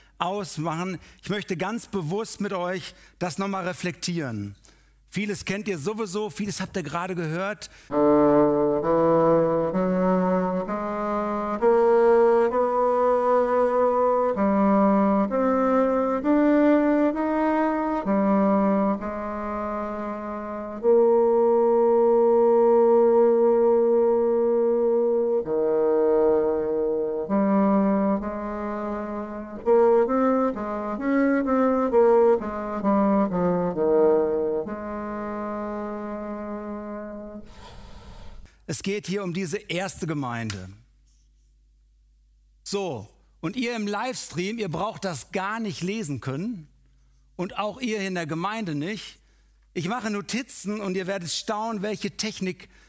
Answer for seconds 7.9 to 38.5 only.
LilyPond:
\new Staff \with { instrumentName = "bassoon" } { \time 4/4 \tempo 4 = 65 d4 e4 fis4 gis4 | ais4 b2 g4 | c'4 d'4 dis'4 g4 | gis2 ais2~ |
ais2. dis4~ | dis4 g4 gis4. ais8 | c'8 gis8 cis'8 c'8 ais8 gis8 g8 f8 | dis4 gis2. | }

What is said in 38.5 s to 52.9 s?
Es geht hier um diese erste Gemeinde. So, und ihr im Livestream, ihr braucht das gar nicht lesen können und auch ihr in der Gemeinde nicht. Ich mache Notizen und ihr werdet staunen, welche Technik